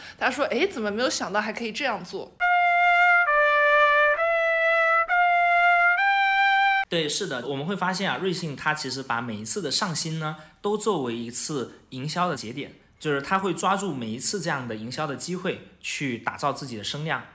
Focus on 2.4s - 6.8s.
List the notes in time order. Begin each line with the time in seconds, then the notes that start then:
2.40 F5
3.26 D5
4.17 E5
5.08 F5
5.97 G5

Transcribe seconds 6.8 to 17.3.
对，是的，我们会发现啊，瑞幸它其实把每一次的上新呢，都作为一次营销的节点，就是它会抓住每一次这样的营销的机会，去打造自己的声量。